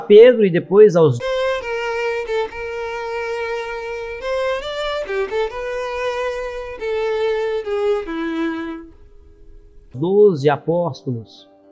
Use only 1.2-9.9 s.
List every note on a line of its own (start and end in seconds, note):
1.20 1.61 C5
1.61 2.25 A#4
2.26 2.48 A4
2.50 4.20 A#4
4.20 4.61 C5
4.61 5.04 D5
5.07 5.28 G4
5.30 5.50 A4
5.50 6.78 B4
6.79 7.63 A4
7.63 8.06 G#4
8.06 8.92 E4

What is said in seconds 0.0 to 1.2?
Pedro e depois aos